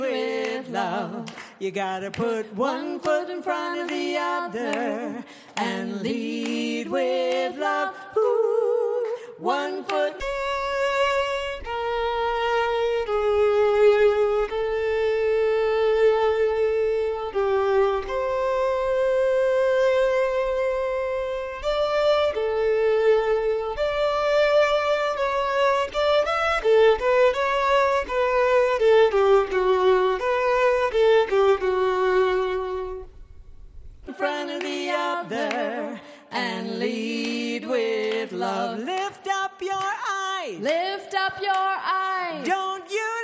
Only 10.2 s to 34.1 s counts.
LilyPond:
\new Staff \with { instrumentName = "violin" } { \time 4/4 \tempo 4 = 84 cis''2 ais'2 | gis'2 a'2~ | a'2 g'4 c''4~ | c''1 |
d''4 a'2 d''4~ | d''4 cis''4 d''8 e''8 a'8 b'8 | cis''4 b'4 a'8 g'8 fis'4 | b'4 a'8 g'8 fis'2 | }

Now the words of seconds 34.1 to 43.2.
in front of the other and lead with love. Lift up your eyes. Lift up your eyes. Don't you